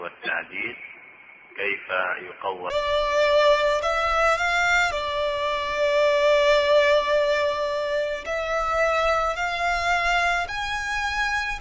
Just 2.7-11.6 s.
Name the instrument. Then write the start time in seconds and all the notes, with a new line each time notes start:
violin
2.70 D5
3.82 E5
4.37 F5
4.91 D5
8.25 E5
9.36 F5
10.48 G#5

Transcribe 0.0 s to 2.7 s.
والتعديل كيف يقوى